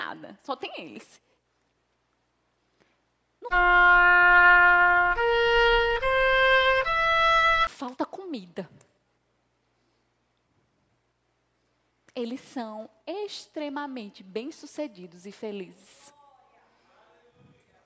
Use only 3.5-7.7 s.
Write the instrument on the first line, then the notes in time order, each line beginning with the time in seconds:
oboe
3.50 F4
5.16 A#4
6.02 C5
6.84 E5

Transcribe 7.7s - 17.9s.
falta comida. Eles são extremamente bem-sucedidos e felizes.